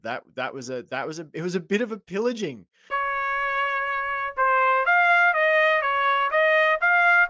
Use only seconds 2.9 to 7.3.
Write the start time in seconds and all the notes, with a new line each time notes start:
2.90 C#5
4.37 C5
4.85 F5
5.33 D#5
5.81 C#5
6.31 D#5
6.80 F5